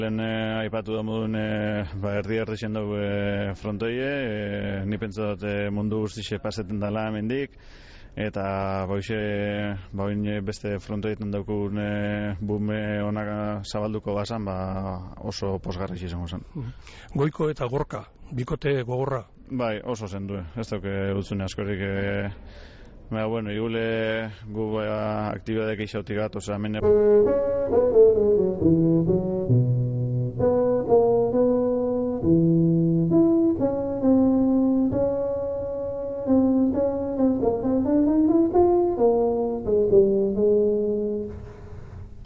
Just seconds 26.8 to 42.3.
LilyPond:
\new Staff \with { instrumentName = "tuba" } { \time 4/4 \tempo 4 = 133 gis4 cis'4 b8 a8 gis8 fis8 | e4 fis4 b,2 | b4 ais4 b2 | e2 e'4 cis'4 |
c'2 cis'2~ | cis'4 c'4 cis'4 c'8 ais8 | c'8 d'8 dis'8 e'8 f'4 ais4~ | ais8 gis8 g4 gis2 | }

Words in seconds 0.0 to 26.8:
lehen eh, aipatu da modun eh, ba, erdi erdi zen dugu eh, frontoie, eh, ni pentsa dut eh, mundu guztixe paseten dela hemendik, eta boixe, ba, oin, eh, beste frontoietan daukun eh, bume onak zabalduko bazan, ba, oso posgarri izango zen. Goiko eta gorka, bikote gogorra. Bai, oso zen du, ez dauke utzune askorik e, Baina, bueno, igule gu ba, aktibidadek eixautik gatu, oza, hemen